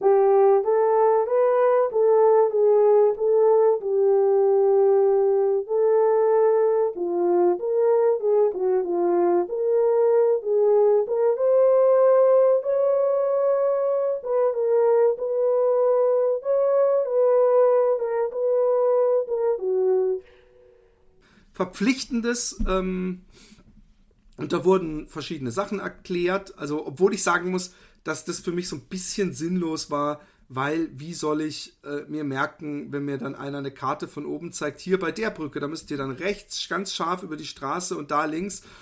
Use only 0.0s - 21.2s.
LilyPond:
\new Staff \with { instrumentName = "horn" } { \time 4/4 \tempo 4 = 95 g'4 a'4 b'4 a'4 | gis'4 a'4 g'2~ | g'4 a'2 f'4 | ais'4 gis'8 fis'8 f'4 ais'4~ |
ais'8 gis'4 ais'8 c''2 | cis''2~ cis''8 b'8 ais'4 | b'2 cis''4 b'4~ | b'8 ais'8 b'4. ais'8 fis'4 | }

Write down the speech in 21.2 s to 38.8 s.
verpflichtendes. Ähm, und da wurden verschiedene Sachen erklärt. Also, obwohl ich sagen muss, dass das für mich so ein bisschen sinnlos war, weil wie soll ich äh, mir merken, wenn mir dann einer eine Karte von oben zeigt, hier bei der Brücke, da müsst ihr dann rechts ganz scharf über die Straße und da links.